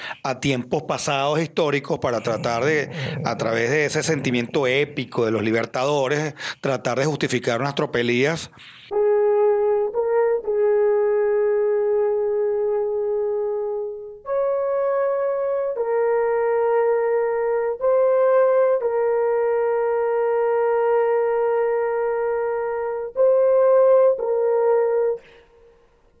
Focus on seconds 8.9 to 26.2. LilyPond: \new Staff \with { instrumentName = "horn" } { \time 4/4 \tempo 4 = 118 gis'2 ais'4 gis'4~ | gis'1~ | gis'2~ gis'8 cis''4.~ | cis''4. ais'2~ ais'8~ |
ais'4. c''2 ais'8~ | ais'1~ | ais'1 | c''2 ais'2 | }